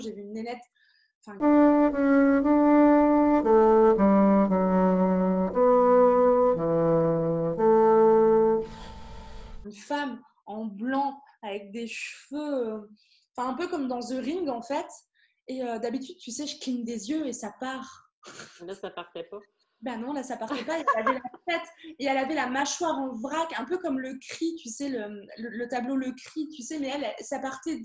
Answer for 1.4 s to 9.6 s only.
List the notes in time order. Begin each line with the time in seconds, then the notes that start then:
1.40 D4
1.91 C#4
2.43 D4
3.43 A3
3.96 G3
4.48 F#3
5.52 B3
6.55 E3
7.56 A3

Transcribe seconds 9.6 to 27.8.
une femme en blanc avec des cheveux, enfin un peu comme dans The Ring en fait. Et euh, d'habitude, tu sais, je cligne des yeux et ça part. Là, ça partait pas. Ben non, là, ça partait pas. Elle avait la tête et elle avait la mâchoire en vrac, un peu comme le cri, tu sais, le, le, tableau Le Cri, tu sais, mais elle, ça partait